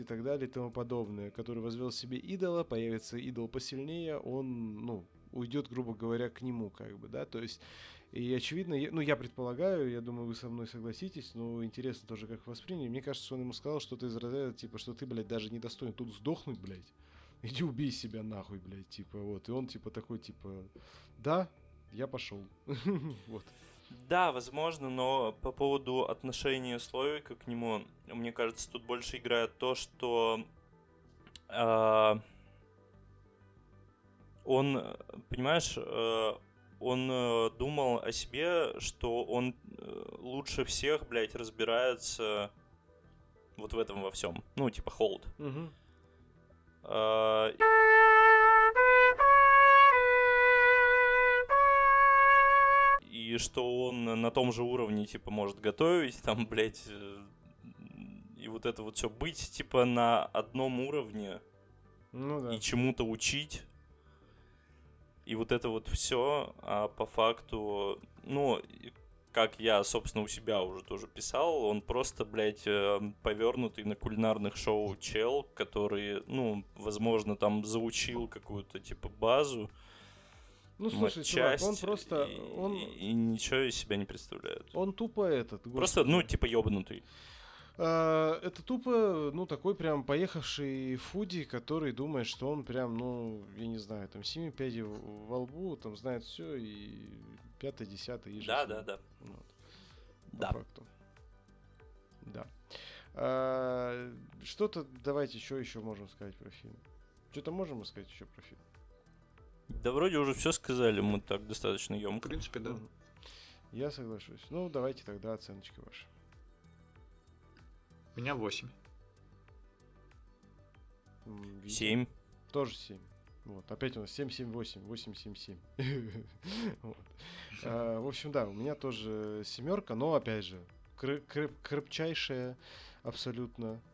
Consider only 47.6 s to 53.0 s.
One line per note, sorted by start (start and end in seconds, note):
47.60 48.74 A4
48.75 49.13 B4
49.18 49.91 C#5
49.91 51.45 B4
51.49 52.99 C#5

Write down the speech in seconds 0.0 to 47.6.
так далее и тому подобное, который возвел себе идола, появится идол посильнее, он, ну, уйдет, грубо говоря, к нему, как бы, да, то есть, и очевидно, я- ну, я предполагаю, я думаю, вы со мной согласитесь, но интересно тоже, как восприняли. Мне кажется, он ему сказал что-то из разряда, типа, что ты, блядь, даже не достоин тут сдохнуть, блядь. Иди убей себя нахуй, блядь, типа, вот. И он, типа, такой, типа, да, я пошел. Вот. Да, возможно, но по поводу отношения Словика к нему, мне кажется, тут больше играет то, что а, он, э, понимаешь, э, он э, думал о себе, что он лучше всех, блядь, разбирается вот в этом во всем. Ну, типа Холд. Мгм. а,